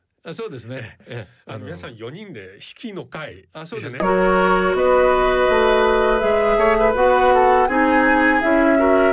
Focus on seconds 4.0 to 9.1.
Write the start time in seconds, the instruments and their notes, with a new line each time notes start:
4.00 bassoon F#3, clarinet F#4, oboe A#4, flute C#5
4.73 bassoon B3, oboe B4, flute D#5
5.49 bassoon A3
6.19 bassoon G#3, clarinet G#4, flute E5
6.57 bassoon A3, oboe C#5
6.79 oboe B4
6.95 bassoon B3, clarinet F#4, flute F#5
7.34 oboe A4
7.67 bassoon C4, clarinet D#4, oboe G#4, flute G#5
8.41 bassoon C#4, clarinet E4, flute E5
8.77 clarinet F#4, oboe A#4